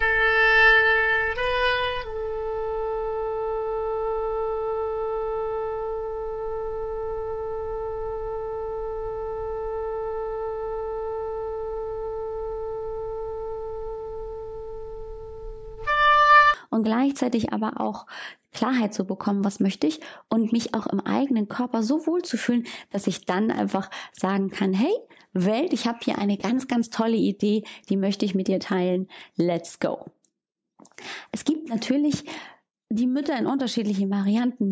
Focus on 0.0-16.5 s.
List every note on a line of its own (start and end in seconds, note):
0.00 1.36 A4
1.36 2.05 B4
2.05 15.84 A4
15.86 16.54 D5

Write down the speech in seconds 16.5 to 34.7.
und gleichzeitig aber auch Klarheit zu bekommen, was möchte ich und mich auch im eigenen Körper so wohl zu fühlen, dass ich dann einfach sagen kann, hey, Welt, ich habe hier eine ganz, ganz tolle Idee, die möchte ich mit dir teilen. Let's go. Es gibt natürlich die Mütter in unterschiedlichen Varianten.